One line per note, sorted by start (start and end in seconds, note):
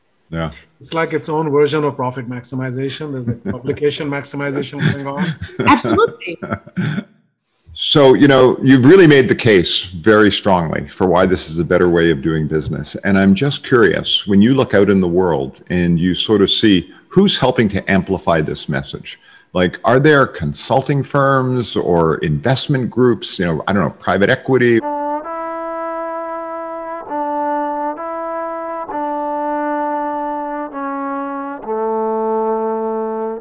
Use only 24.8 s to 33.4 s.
24.80 25.23 D4
25.23 27.05 E4
27.08 27.96 D4
27.96 28.87 E4
28.91 30.71 D4
30.71 31.62 C#4
31.63 33.41 A3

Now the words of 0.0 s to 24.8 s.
yeah. It's like its own version of profit maximization. There's a publication maximization going on. Absolutely. So, you know, you've really made the case very strongly for why this is a better way of doing business. And I'm just curious when you look out in the world and you sort of see who's helping to amplify this message. Like, are there consulting firms or investment groups, you know, I don't know, private equity